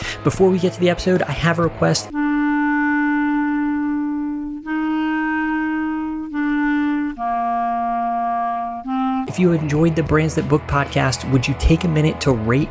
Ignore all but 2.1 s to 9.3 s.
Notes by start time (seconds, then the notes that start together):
2.10 D4
4.63 D#4
6.30 D4
7.16 A#3
8.84 C4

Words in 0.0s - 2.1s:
Before we get to the episode, I have a request.